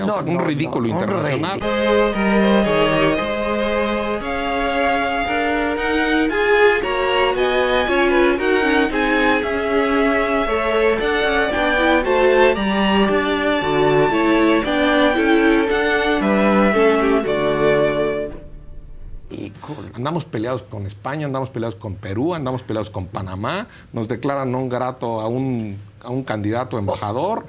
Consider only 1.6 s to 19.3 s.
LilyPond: <<
  \new Staff \with { instrumentName = "violin" } { \time 4/4 \tempo 4 = 115 dis''1~ | dis''4 f''2. | fis''4 gis''4 ais''4 gis''4~ | gis''4 fis''4 gis''4 e''4~ |
e''2 fis''4 g''4 | a''4 ais''4 a''2~ | a''4 g''2 fis''4 | e''2 d''2 | }
  \new Staff \with { instrumentName = "violin" } { \time 4/4 c''4 ais'8 c''8 cis''4 c''4~ | c''4 cis''2 ais'4~ | ais'4 gis'4 cis''4 dis''4 | cis''8 b'8 ais'4 gis'2~ |
gis'4 cis''4 d''2 | c''4 d''2. | cis''4 d''4 a'2 | b'4 a'8 g'8 fis'2 | }
  \new Staff \with { instrumentName = "viola" } { \time 4/4 gis'4 ais'4 gis'8 g'8 gis'4~ | gis'1 | dis'4 gis'4 fis'2 | f'4 fis'8 cis'8 dis'4 cis'4~ |
cis'4 a'2 d'8 e'8 | fis'4 g'2 fis'4 | e'4 d'4 e'4 d'4~ | d'4 cis'4 a2 | }
  \new Staff \with { instrumentName = "cello" } { \time 4/4 gis4 g4 dis4 gis4~ | gis4 cis'2 d'4 | dis'4 f'4 ais4 b4 | cis'4 dis'4 c'4 cis'4~ |
cis'4 a4 d'8 cis'8 b4 | a4 g4 d'4 d4 | a4 b4 cis'4 d'4 | g4 a4 d2 | }
>>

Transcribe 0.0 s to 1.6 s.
O No, sea, un no, ridículo no, un internacional.